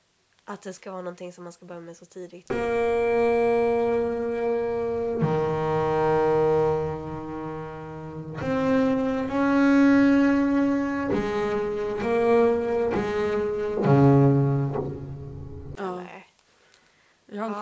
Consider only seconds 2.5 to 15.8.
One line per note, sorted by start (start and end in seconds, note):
2.50 5.21 A#3
5.21 8.40 D#3
8.40 9.28 C4
9.28 11.10 C#4
11.12 12.01 G#3
12.01 12.92 A#3
12.94 13.84 G#3
13.84 14.75 C#3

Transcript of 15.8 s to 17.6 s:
Ja. Eller? Jag har en Ja.